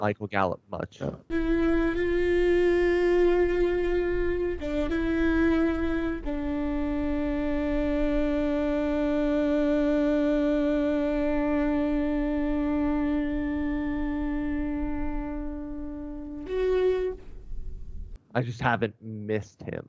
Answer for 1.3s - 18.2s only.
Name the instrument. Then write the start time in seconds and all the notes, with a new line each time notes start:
viola
1.30 E4
1.95 F4
4.59 D4
4.89 E4
6.25 D4
16.46 F#4